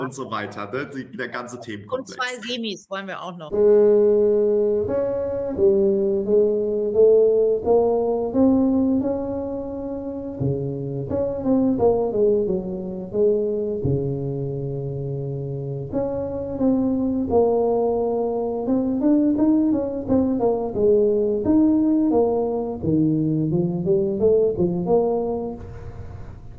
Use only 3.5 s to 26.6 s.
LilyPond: \new Staff \with { instrumentName = "tuba" } { \time 4/4 \tempo 4 = 87 gis2 cis'4 g4 | gis4 a4 ais4 c'4 | cis'2 cis4 cis'8 c'8 | ais8 gis8 fis4 gis4 cis4~ |
cis2 cis'4 c'4 | ais2 c'8 d'8 dis'8 cis'8 | c'8 ais8 gis4 dis'4 ais4 | dis4 f8 g8 a8 f8 ais4 | }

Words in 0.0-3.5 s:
und so weiter. Ne? Der ganze Themenkomplex. Und zwei Semis wollen wir auch noch.